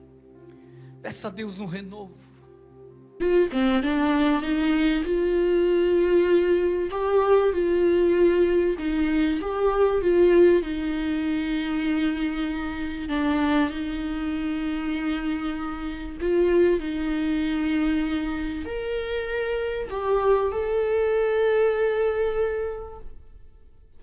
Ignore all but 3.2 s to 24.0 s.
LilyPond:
\new Staff \with { instrumentName = "viola" } { \time 4/4 \tempo 4 = 97 f'8 c'8 d'4 dis'4 f'4~ | f'2 g'4 f'4~ | f'4 dis'4 g'4 f'4 | dis'1 |
d'4 dis'2.~ | dis'4 f'4 dis'2~ | dis'4 ais'2 g'4 | a'1 | }